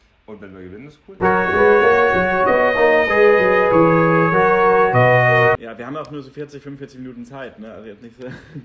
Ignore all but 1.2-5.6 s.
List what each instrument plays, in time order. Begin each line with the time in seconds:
1.20 tuba F#3, trombone F#4, horn A#4, trumpet C#5
1.52 tuba G#3, horn B4
1.81 tuba A#3, horn C#5
2.14 tuba F#3
2.45 tuba B3, trumpet D#5
2.75 tuba A#3, trombone D#4
3.07 tuba G#3, trombone G#4, horn B4
3.38 tuba F#3
3.71 tuba E3, trumpet C#5
4.31 tuba F#3, trombone F#4, horn A#4
4.92 tuba B2, horn B4, trumpet D#5
5.28 horn A#4